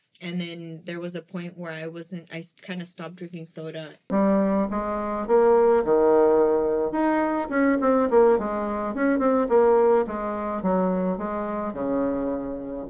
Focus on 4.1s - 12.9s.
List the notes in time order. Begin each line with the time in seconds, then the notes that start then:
4.10 G3
4.70 G#3
5.27 A#3
5.84 D#3
6.91 D#4
7.49 C#4
7.80 C4
8.10 A#3
8.38 G#3
8.94 C#4
9.18 C4
9.49 A#3
10.07 G#3
10.62 F#3
11.18 G#3
11.73 C#3